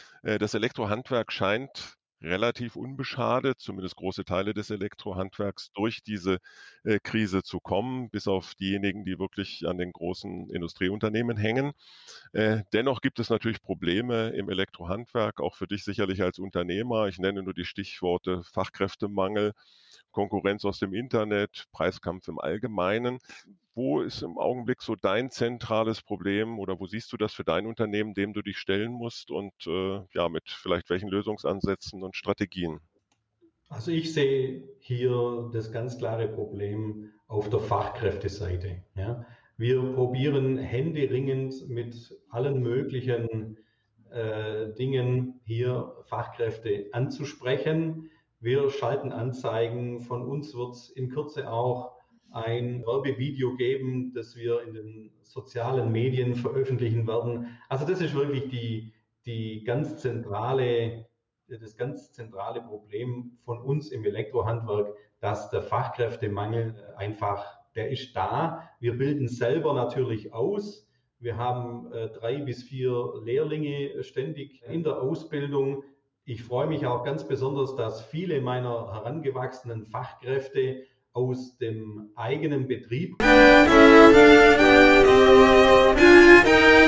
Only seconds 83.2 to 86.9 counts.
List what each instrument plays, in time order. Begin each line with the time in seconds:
83.20 double bass B3, cello D4, viola B4, violin G5
83.66 double bass C#4, cello E4, viola A4, violin E5
84.12 cello D4, double bass D4, violin F5
84.57 double bass B3, viola G4, violin G5
85.03 cello C4, double bass C4, violin D#5
85.94 double bass D4, viola F4, cello F4, violin G#5
86.42 double bass D#4, cello D#4, viola A#4, violin G5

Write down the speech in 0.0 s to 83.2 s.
Äh, das Elektrohandwerk scheint relativ unbeschadet, zumindest große Teile des Elektrohandwerks, durch diese äh, Krise zu kommen, bis auf diejenigen, die wirklich an den großen Industrieunternehmen hängen. Äh, dennoch gibt es natürlich Probleme im Elektrohandwerk, auch für dich sicherlich als Unternehmer. Ich nenne nur die Stichworte Fachkräftemangel, Konkurrenz aus dem Internet, Preiskampf im Allgemeinen. Wo ist im Augenblick so dein zentrales Problem oder wo siehst du das für dein Unternehmen, dem du dich stellen musst und äh, ja, mit vielleicht welchen Lösungsansätzen und Strategien? Also ich sehe hier das ganz klare Problem auf der Fachkräfteseite. Ja. Wir probieren händeringend mit allen möglichen äh, Dingen hier Fachkräfte anzusprechen. Wir schalten Anzeigen. Von uns wird es in Kürze auch ein Werbevideo geben, das wir in den sozialen Medien veröffentlichen werden. Also das ist wirklich die, die ganz zentrale, das ganz zentrale Problem von uns im Elektrohandwerk, dass der Fachkräftemangel einfach, der ist da. Wir bilden selber natürlich aus. Wir haben äh, drei bis vier Lehrlinge ständig in der Ausbildung. Ich freue mich auch ganz besonders, dass viele meiner herangewachsenen Fachkräfte aus dem eigenen Betrieb